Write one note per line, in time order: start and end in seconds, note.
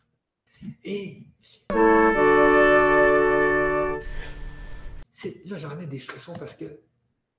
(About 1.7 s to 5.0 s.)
1.70 2.13 A3
1.70 2.14 E4
1.70 4.03 A4
1.70 2.11 C#5
2.13 4.00 D3
2.13 4.00 F#4
2.13 4.00 D5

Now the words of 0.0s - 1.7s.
Et